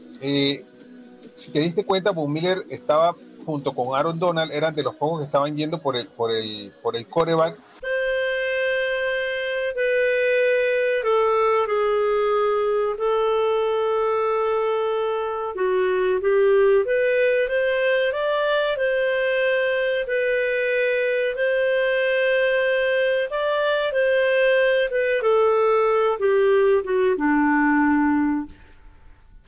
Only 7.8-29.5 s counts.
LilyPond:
\new Staff \with { instrumentName = "clarinet" } { \time 4/4 \tempo 4 = 93 c''2. b'4~ | b'4 a'4 gis'2 | a'1 | fis'4 g'4 b'4 c''4 |
d''4 c''2 b'4~ | b'4 c''2. | d''4 c''4. b'8 a'4~ | a'8 g'4 fis'8 d'2 | }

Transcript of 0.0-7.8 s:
eh, si te diste cuenta, Bob Miller estaba junto con Aaron Donald, eran de los pocos que estaban yendo por el, por el, por el coreback,